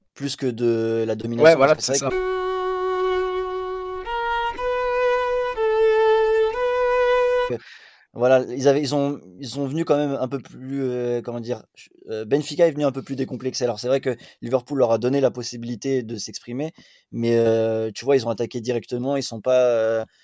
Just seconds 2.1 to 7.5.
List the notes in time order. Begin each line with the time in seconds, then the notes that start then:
2.10 F#4
4.04 A#4
4.57 B4
5.55 A4
6.53 B4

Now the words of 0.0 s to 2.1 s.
plus que de la domination. Ouais, voilà, c'est ça.